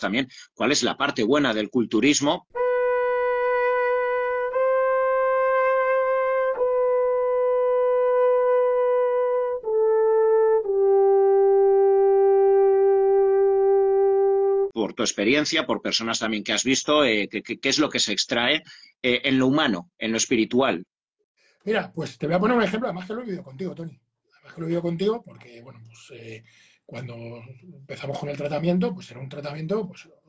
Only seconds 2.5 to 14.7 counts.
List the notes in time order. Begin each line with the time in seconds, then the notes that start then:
2.54 B4
4.52 C5
6.57 B4
9.63 A4
10.64 G4